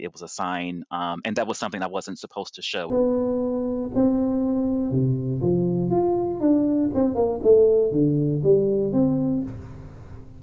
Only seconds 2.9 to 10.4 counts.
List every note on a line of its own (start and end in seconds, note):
2.90 3.90 B3
3.95 4.91 C4
4.91 5.41 C3
5.41 5.90 F3
5.90 6.40 F4
6.40 6.90 D4
6.94 7.15 C4
7.15 7.40 A#3
7.42 7.92 A3
7.92 8.42 D3
8.43 8.92 G3
8.92 9.42 C4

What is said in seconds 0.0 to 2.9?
It was a sign, um, and that was something I wasn't supposed to show.